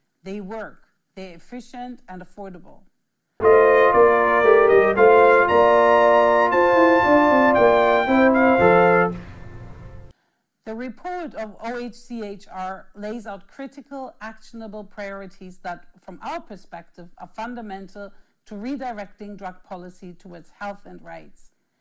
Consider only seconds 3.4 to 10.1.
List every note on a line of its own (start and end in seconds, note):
3.40 3.92 A3
3.40 4.44 F4
3.40 3.93 C5
3.40 3.92 D#5
3.92 4.43 A#3
3.92 4.95 A#4
3.92 4.68 D5
4.43 4.69 A3
4.43 4.96 G4
4.68 4.95 G3
4.68 4.94 D#5
4.95 5.47 A3
4.95 8.06 F4
4.95 5.47 C5
4.95 5.48 F5
5.48 6.52 A#3
5.48 6.51 D5
5.48 6.51 A#5
6.51 6.74 F4
6.51 7.03 C5
6.51 7.54 A5
6.74 7.00 E4
7.03 7.30 D4
7.03 8.07 D5
7.30 7.56 C4
7.54 8.07 A#3
7.54 8.32 G5
8.07 8.58 C4
8.07 8.59 E4
8.07 9.10 C5
8.33 9.10 F5
8.59 9.11 F3
8.59 9.11 A4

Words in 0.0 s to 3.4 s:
They work, they're efficient and affordable.